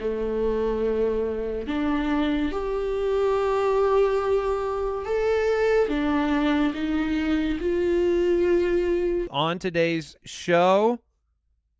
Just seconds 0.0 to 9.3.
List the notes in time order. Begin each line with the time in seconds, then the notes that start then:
0.00 A3
1.67 D4
2.51 G4
5.05 A4
5.88 D4
6.74 D#4
7.59 F4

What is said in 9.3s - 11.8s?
on today's show.